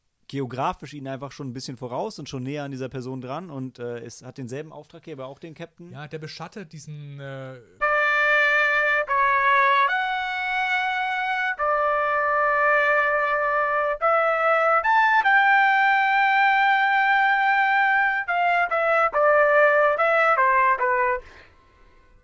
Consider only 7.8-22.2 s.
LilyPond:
\new Staff \with { instrumentName = "trumpet" } { \time 4/4 \tempo 4 = 143 d''2. cis''4~ | cis''4 fis''2.~ | fis''4 d''2.~ | d''2~ d''8. e''4~ e''16~ |
e''8. a''4 g''2~ g''16~ | g''1~ | g''4 f''4 e''4 d''4~ | d''4 e''4 c''4 b'4 | }